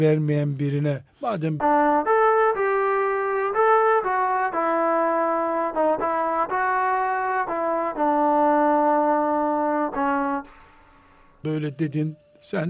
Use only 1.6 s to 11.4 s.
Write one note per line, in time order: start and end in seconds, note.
1.60 2.05 D4
2.05 2.54 A4
2.55 3.53 G4
3.54 4.03 A4
4.03 4.52 F#4
4.52 5.74 E4
5.74 5.99 D#4
5.99 6.49 E4
6.49 7.47 F#4
7.47 7.95 E4
7.95 9.92 D4
9.95 10.44 C#4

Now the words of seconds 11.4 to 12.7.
böyle dedin sen